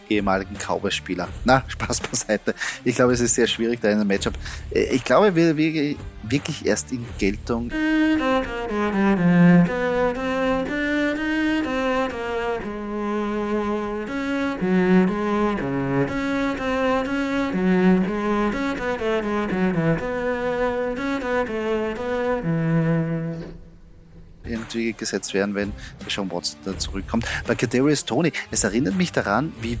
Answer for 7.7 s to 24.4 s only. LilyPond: \new Staff \with { instrumentName = "cello" } { \time 4/4 \tempo 4 = 122 dis'4 c'8 ais8 gis8 g8 f4 | b4 c'4 d'4 dis'4 | c'4 ais4 gis2~ | gis4 cis'4 fis4 gis4 |
cis4 cis'4 c'4 cis'4 | fis4 gis4 cis'8 b8 a8 gis8 | fis8 e8 b2 cis'8 b8 | a4 b4 e2 | }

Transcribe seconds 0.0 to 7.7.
ehemaligen Cowboy-Spieler? Na, Spaß beiseite. Ich glaube, es ist sehr schwierig da in einem Matchup. Äh, ich glaube, wir wirklich erst in Geltung